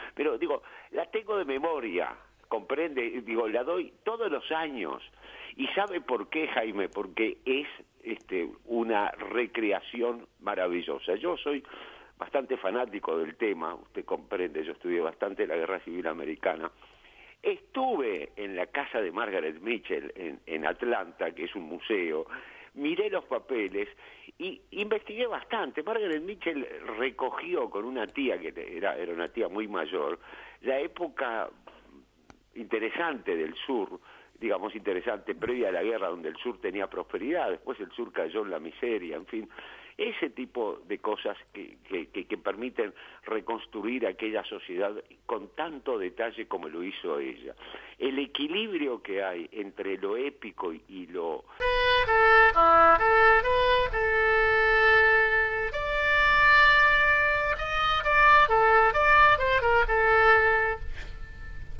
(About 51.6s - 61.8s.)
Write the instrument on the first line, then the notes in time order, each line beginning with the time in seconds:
oboe
51.60 B4
52.06 A4
52.55 E4
52.98 A4
53.43 B4
53.92 A4
55.72 D5
57.58 D#5
58.04 D5
58.48 A4
58.93 D5
59.38 C5
59.61 A#4
59.88 A4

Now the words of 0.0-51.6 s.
Pero digo, la tengo de memoria comprende, digo, la doy todos los años. ¿Y sabe por qué, Jaime? Porque es este, una recreación maravillosa. Yo soy bastante fanático del tema, usted comprende, yo estudié bastante la Guerra Civil Americana. Estuve en la casa de Margaret Mitchell en, en Atlanta, que es un museo, miré los papeles y investigué bastante. Margaret Mitchell recogió con una tía, que era, era una tía muy mayor, la época interesante del sur, digamos interesante, previa a la guerra donde el sur tenía prosperidad, después el sur cayó en la miseria, en fin, ese tipo de cosas que, que, permiten reconstruir aquella sociedad con tanto detalle como lo hizo ella. El equilibrio que hay entre lo épico y lo,